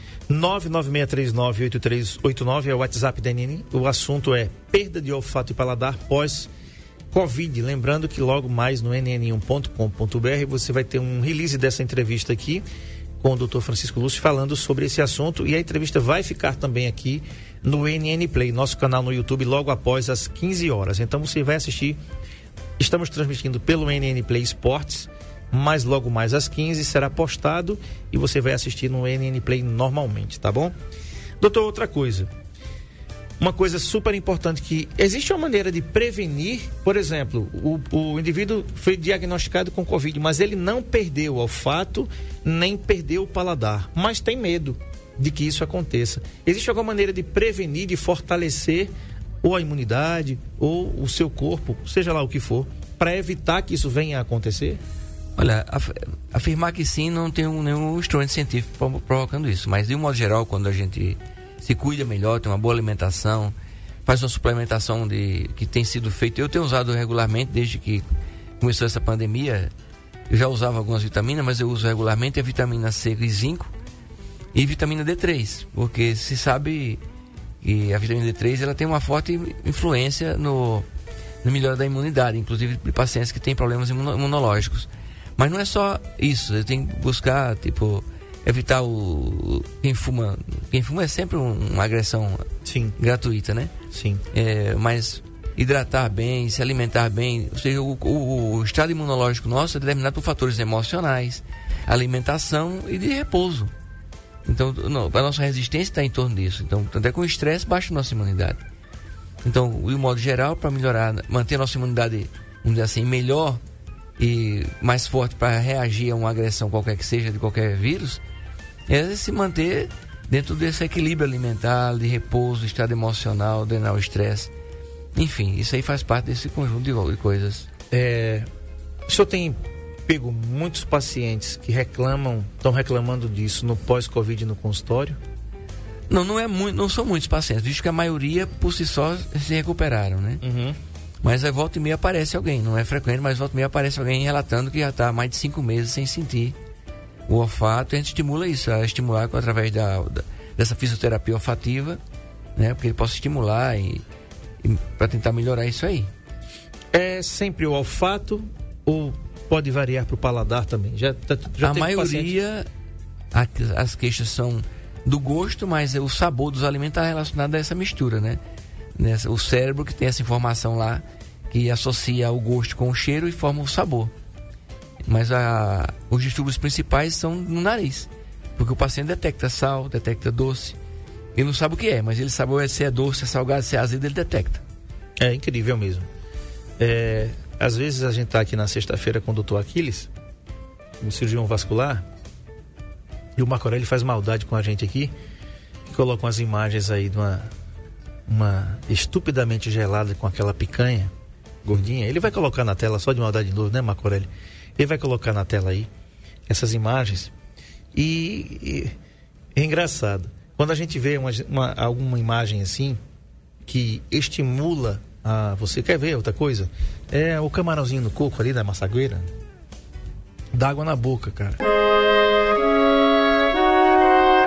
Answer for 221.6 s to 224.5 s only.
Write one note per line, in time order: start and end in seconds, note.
221.60 222.56 G#3
221.60 223.50 G#4
221.60 222.55 C5
221.60 222.57 D#5
222.55 223.51 C#4
222.55 223.98 C#5
222.55 223.53 E5
223.52 224.47 D#4
223.52 224.47 F#4
223.52 224.47 F#5
223.99 224.47 C5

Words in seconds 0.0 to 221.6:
996398389 é o WhatsApp da NN. O assunto é perda de olfato e paladar pós Covid. Lembrando que logo mais no nn1.com.br você vai ter um release dessa entrevista aqui com o Dr. Francisco Lúcio falando sobre esse assunto e a entrevista vai ficar também aqui no NN Play, nosso canal no YouTube, logo após as 15 horas. Então você vai assistir. Estamos transmitindo pelo NN Play Esportes mas logo mais às 15 será postado e você vai assistir no NN Play normalmente, tá bom? Doutor, outra coisa. Uma coisa super importante que existe uma maneira de prevenir, por exemplo, o, o indivíduo foi diagnosticado com Covid, mas ele não perdeu o olfato, nem perdeu o paladar, mas tem medo de que isso aconteça. Existe alguma maneira de prevenir, de fortalecer ou a imunidade, ou o seu corpo, seja lá o que for, para evitar que isso venha a acontecer? Olha, af afirmar que sim não tem um, nenhum instrumento científico provocando isso, mas de um modo geral, quando a gente se cuida melhor, tem uma boa alimentação, faz uma suplementação de que tem sido feita. Eu tenho usado regularmente desde que começou essa pandemia. Eu já usava algumas vitaminas, mas eu uso regularmente a vitamina C e zinco e vitamina D3, porque se sabe que a vitamina D3 ela tem uma forte influência no, no melhor da imunidade, inclusive de pacientes que têm problemas imunológicos. Mas não é só isso, você tem que buscar, tipo, evitar o. Quem fuma. Quem fuma é sempre uma agressão Sim. gratuita, né? Sim. É, mas hidratar bem, se alimentar bem, ou seja, o, o, o estado imunológico nosso é determinado por fatores emocionais, alimentação e de repouso. Então, não, a nossa resistência está em torno disso. Então, tanto é que o estresse baixa a nossa imunidade. Então, de modo geral, para melhorar, manter a nossa imunidade, vamos dizer assim, melhor e mais forte para reagir a uma agressão qualquer que seja de qualquer vírus, é se manter dentro desse equilíbrio alimentar, de repouso, estado emocional, drenar o estresse. Enfim, isso aí faz parte desse conjunto de coisas. É, o senhor tem pego muitos pacientes que reclamam, estão reclamando disso no pós-Covid no consultório? Não, não é muito, não são muitos pacientes, visto que a maioria por si só se recuperaram, né? Uhum. Mas aí volta e meia aparece alguém, não é frequente, mas volta e meia aparece alguém relatando que já está há mais de cinco meses sem sentir o olfato. E a gente estimula isso, a estimular através da, da, dessa fisioterapia olfativa, né? Porque ele possa estimular e, e para tentar melhorar isso aí. É sempre o olfato ou pode variar para o paladar também? Já, já a maioria, a, as queixas são do gosto, mas o sabor dos alimentos está relacionado a essa mistura, né? O cérebro que tem essa informação lá que associa o gosto com o cheiro e forma o sabor. Mas a, os distúrbios principais são no nariz, porque o paciente detecta sal, detecta doce. Ele não sabe o que é, mas ele sabe se é doce, se é salgado, se é azedo, ele detecta. É incrível mesmo. É, às vezes a gente está aqui na sexta-feira com o doutor Aquiles, um cirurgião vascular, e o Marco faz maldade com a gente aqui, que coloca umas imagens aí de uma, uma estupidamente gelada com aquela picanha gordinha. Ele vai colocar na tela, só de maldade de novo, né, Marco Aurélio? Ele vai colocar na tela aí essas imagens. E, e é engraçado. Quando a gente vê uma, uma, alguma imagem assim, que estimula a. Você quer ver outra coisa? É o camarãozinho no coco ali da massagueira. Dá água na boca, cara.